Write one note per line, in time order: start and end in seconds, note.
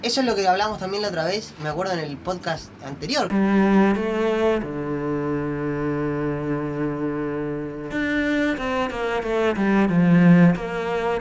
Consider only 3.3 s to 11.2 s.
3.30 3.95 G3
3.95 4.61 A3
4.62 7.91 D3
7.91 8.57 D4
8.57 8.90 C4
8.90 9.22 A#3
9.22 9.55 A3
9.56 9.89 G3
9.89 10.55 F3
10.55 11.21 A#3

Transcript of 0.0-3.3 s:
Eso es lo que hablamos también la otra vez, me acuerdo en el podcast anterior,